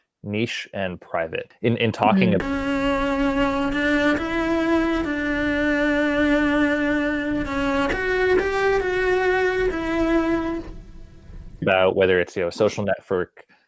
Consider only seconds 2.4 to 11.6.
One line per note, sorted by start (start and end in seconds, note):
2.40 3.72 C#4
3.72 4.16 D4
4.17 5.04 E4
5.04 7.45 D4
7.45 7.90 C#4
7.92 8.37 F#4
8.39 8.80 G4
8.80 9.69 F#4
9.70 10.59 E4